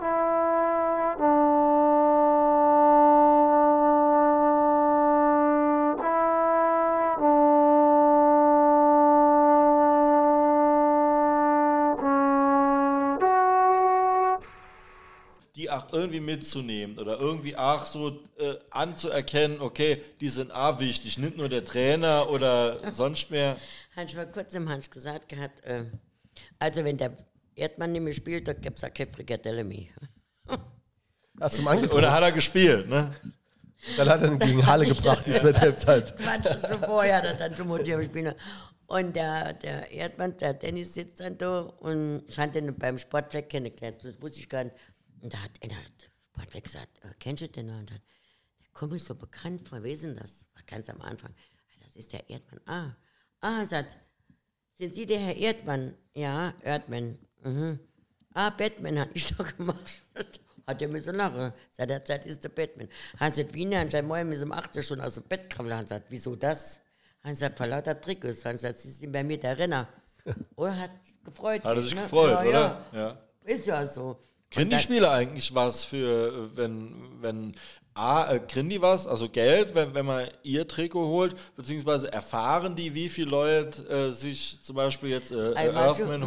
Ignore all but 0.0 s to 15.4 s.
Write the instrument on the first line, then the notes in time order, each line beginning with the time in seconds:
trombone
0.00 E4
1.17 D4
6.01 E4
7.18 D4
12.00 C#4
13.20 F#4